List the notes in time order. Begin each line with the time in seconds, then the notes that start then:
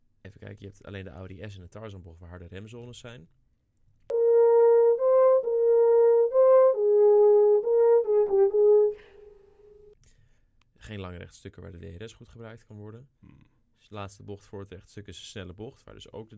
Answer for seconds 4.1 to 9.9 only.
4.10 A#4
4.98 C5
5.43 A#4
6.31 C5
6.74 G#4
7.63 A#4
8.04 G#4
8.28 G4
8.49 G#4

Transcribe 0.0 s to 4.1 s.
even kijken, je hebt alleen de Audi S en de Tarzanbocht waar harde remzones zijn.